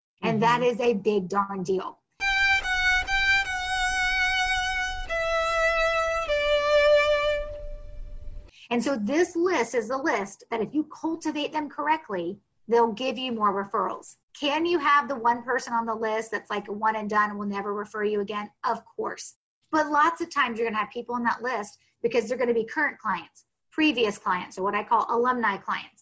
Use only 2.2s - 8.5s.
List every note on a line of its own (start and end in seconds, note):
2.20 2.61 G5
2.63 3.04 F#5
3.07 3.44 G5
3.44 5.06 F#5
5.09 6.27 E5
6.27 7.49 D5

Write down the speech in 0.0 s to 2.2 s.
And mm-hmm. that is a big darn deal.